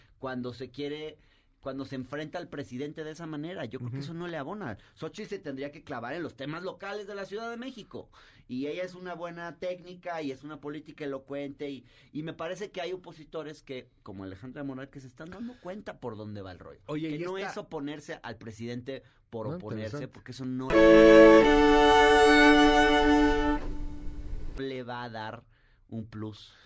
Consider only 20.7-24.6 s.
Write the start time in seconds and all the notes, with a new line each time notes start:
20.70 A3 E4 A4 C#5
21.42 D4 F#5